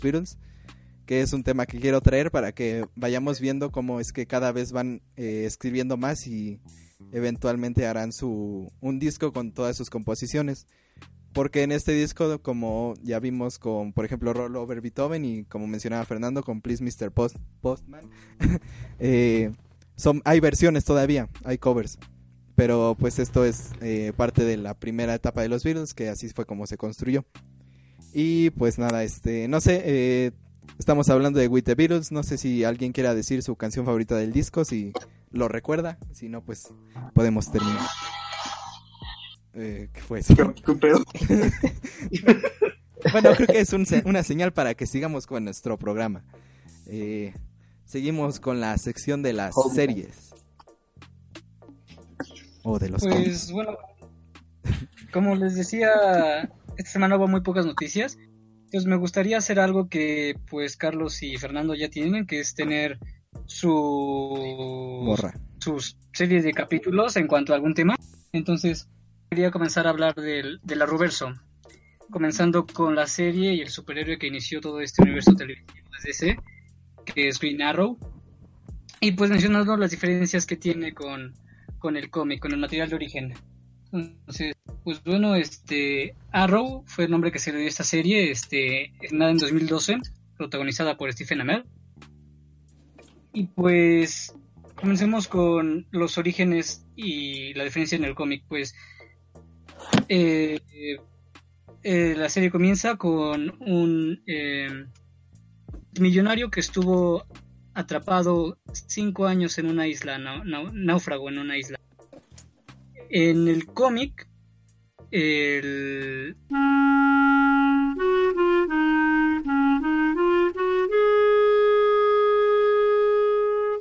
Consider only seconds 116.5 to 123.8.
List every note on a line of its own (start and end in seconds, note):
116.50 117.96 C#4
117.96 118.32 F#4
118.34 118.67 F4
118.67 119.40 D#4
119.44 119.80 C#4
119.80 120.14 D#4
120.14 120.51 F4
120.54 120.88 F#4
120.88 123.80 G#4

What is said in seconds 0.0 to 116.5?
Beatles que es un tema que quiero traer para que vayamos viendo cómo es que cada vez van eh, escribiendo más y eventualmente harán su un disco con todas sus composiciones. Porque en este disco, como ya vimos con, por ejemplo, Roll Over Beethoven y como mencionaba Fernando con Please Mr. Post, Postman, eh, son, hay versiones todavía, hay covers. Pero pues esto es eh, parte de la primera etapa de los Beatles, que así fue como se construyó. Y pues nada, este, no sé, eh, Estamos hablando de With the Beatles. No sé si alguien quiera decir su canción favorita del disco, si lo recuerda. Si no, pues podemos terminar. Eh, ¿Qué fue eso? ¿Qué, qué pedo? Bueno, creo que es un una señal para que sigamos con nuestro programa. Eh, seguimos con la sección de las series. O de los Pues bueno, como les decía, esta semana hubo muy pocas noticias. Entonces me gustaría hacer algo que pues Carlos y Fernando ya tienen, que es tener su Borra. sus series de capítulos en cuanto a algún tema. Entonces quería comenzar a hablar del, del Arroverso, comenzando con la serie y el superhéroe que inició todo este universo televisivo de DC, que es Green Arrow. Y pues mencionando las diferencias que tiene con, con el cómic, con el material de origen. Entonces, pues bueno, este Arrow fue el nombre que se le dio a esta serie, este, nada en 2012, protagonizada por Stephen Amell. Y pues comencemos con los orígenes y la diferencia en el cómic. Pues eh, eh, la serie comienza con un eh, millonario que estuvo atrapado cinco años en una isla, náufrago en una isla. En el cómic, el,